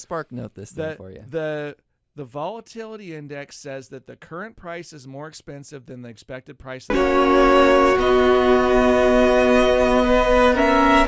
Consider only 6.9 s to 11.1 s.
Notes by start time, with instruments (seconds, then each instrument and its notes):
6.90 cello A#3, viola C#4, violin F#4 C#5
7.97 cello B3, viola B3, violin D#5
10.03 violin B4
10.54 viola C#4, violin A#4 E5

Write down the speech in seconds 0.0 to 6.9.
spark note this thing for you. The the volatility index says that the current price is more expensive than the expected price